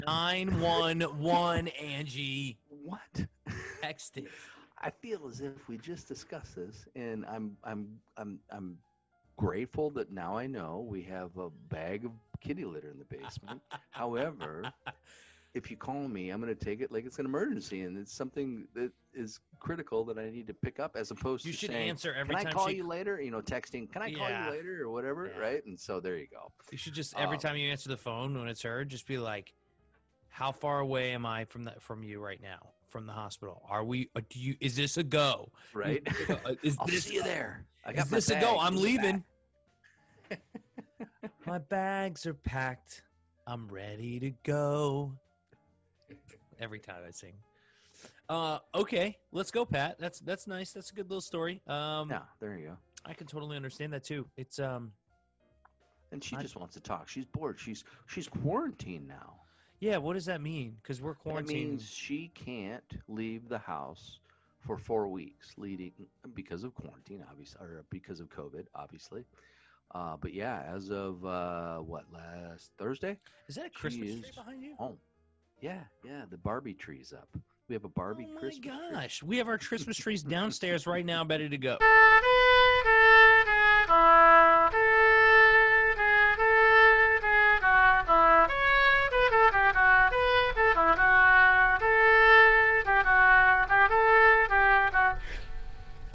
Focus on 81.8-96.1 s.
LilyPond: \new Staff \with { instrumentName = "oboe" } { \time 4/4 \tempo 4 = 144 a'4 b'4. a'4. | gis'4 e'2 a'4~ | a'2 gis'4 a'4~ | a'4 gis'4 fis'4 e'4 |
cis''4. b'8 a'8 g'8 fis'4 | b'4 a'8 e'8 fis'2 | a'2~ a'8 g'8 fis'4~ | fis'8 g'8 a'4. g'4 fis'8 | }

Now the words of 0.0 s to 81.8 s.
Nine one one Angie. What? Text it. I feel as if we just discussed this, and I'm I'm I'm I'm grateful that now I know we have a bag of kitty litter in the basement. However, if you call me, I'm going to take it like it's an emergency, and it's something that is critical that I need to pick up, as opposed to. You to should saying, answer every "Can I call she- you later?" You know, texting, "Can I call Yeah. you later?" or whatever, Yeah. right? And so there you go. You should just every Um, time you answer the phone when it's her, just be like, "How far away am I from that from you right now? From the hospital? Are we? uh, Do you? Is this a go? Right? Uh, Is I'll this see you there. I got Is this a go? I'm leaving. My bags are packed. I'm ready to go. Every time I sing. Uh, okay, let's go, Pat. That's that's nice. That's a good little story. Um, Yeah, there you go. I can totally understand that too. It's um, And she I- just wants to talk. She's bored. She's she's quarantined now. Yeah. What does that mean? Because we're That quarantined. means she can't leave the house for four weeks, leading because of quarantine, obviously, or because of COVID, obviously. Uh, but yeah, as of uh, what last Thursday, Is that a Christmas tree behind you? home. Yeah, yeah, the Barbie tree's up. We have a Barbie oh my Christmas tree. gosh, we have our Christmas trees downstairs right now, ready to go.